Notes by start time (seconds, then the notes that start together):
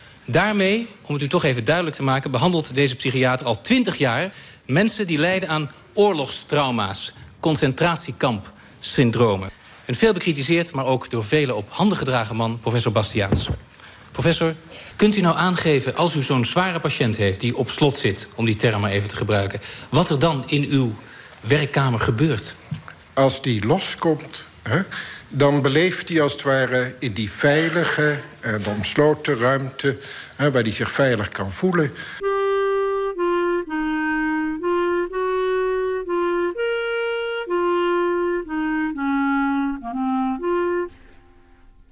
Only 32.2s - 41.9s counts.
32.20 G4
33.14 F4
33.66 D#4
34.59 F4
35.09 F#4
36.04 F4
36.54 A#4
37.47 F4
38.44 D#4
38.93 C#4
39.81 A#3
39.92 C4
40.38 F4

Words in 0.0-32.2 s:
daarmee, om het u toch even duidelijk te maken... behandelt deze psychiater al twintig jaar mensen die lijden aan oorlogstrauma's... concentratiekamp syndromen. Veel bekritiseerd, maar ook door velen op handen gedragen man, professor Bastiaans. Professor, kunt u nou aangeven, als u zo'n zware patiënt heeft... die op slot zit, om die term maar even te gebruiken... wat er dan in uw werkkamer gebeurt? Als die loskomt, hè, dan beleeft hij als het ware in die veilige en omsloten ruimte... Hè, waar hij zich veilig kan voelen...